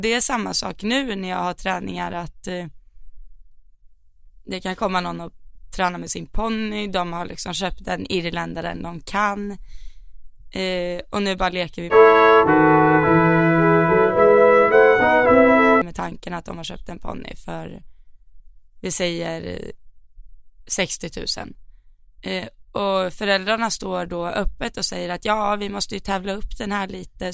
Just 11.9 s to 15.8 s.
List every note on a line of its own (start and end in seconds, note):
11.90 12.45 A3
11.90 12.46 E4
11.90 13.56 A4
11.90 12.45 C#5
12.45 13.01 D#3
12.45 13.02 F#4
12.45 14.16 B4
13.02 13.88 E3
13.02 14.98 E4
13.58 13.86 G#4
13.88 14.15 F#3
13.88 14.12 A4
14.12 14.70 G#3
14.12 14.68 B4
14.12 14.71 E5
14.70 14.98 A3
14.70 14.99 C5
14.70 15.26 F#5
14.99 15.27 B3
14.99 15.24 D#4
14.99 15.55 B4
15.24 15.82 C4
15.24 15.80 E4
15.24 15.82 E5
15.55 15.82 A4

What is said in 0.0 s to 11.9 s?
det är samma sak nu när jag har träningar att eh, det kan komma någon och träna med sin ponny. De har liksom köpt den irländaren de kan. Eh, och nu bara leker vi